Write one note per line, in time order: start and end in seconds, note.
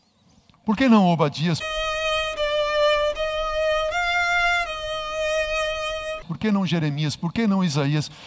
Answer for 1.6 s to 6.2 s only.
1.60 2.36 D#5
2.36 3.13 D5
3.15 3.91 D#5
3.91 4.65 F5
4.65 6.19 D#5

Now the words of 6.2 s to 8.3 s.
Por que não Jeremias? Por que não Isaías?